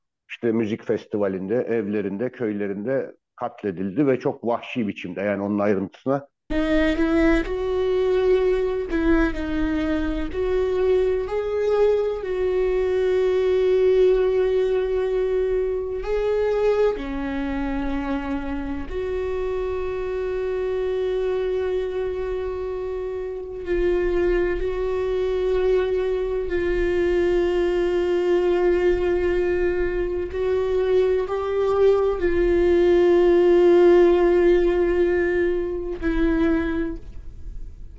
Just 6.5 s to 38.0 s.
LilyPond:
\new Staff \with { instrumentName = "viola" } { \time 4/4 \tempo 4 = 63 dis'8 e'8 fis'4. e'8 dis'4 | fis'4 gis'4 fis'2~ | fis'2 gis'4 cis'4~ | cis'4 fis'2.~ |
fis'2 f'4 fis'4~ | fis'4 f'2.~ | f'4 fis'4 g'4 f'4~ | f'2. e'4 | }